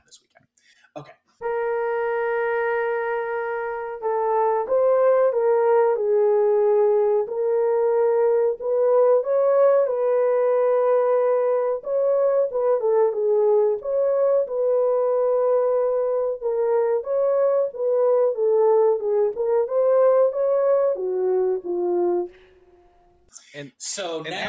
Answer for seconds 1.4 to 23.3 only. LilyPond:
\new Staff \with { instrumentName = "horn" } { \time 4/4 \tempo 4 = 92 ais'1 | a'4 c''4 ais'4 gis'4~ | gis'4 ais'2 b'4 | cis''4 b'2. |
cis''4 b'8 a'8 gis'4 cis''4 | b'2. ais'4 | cis''4 b'4 a'4 gis'8 ais'8 | c''4 cis''4 fis'4 f'4 | }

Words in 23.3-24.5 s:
and so and now,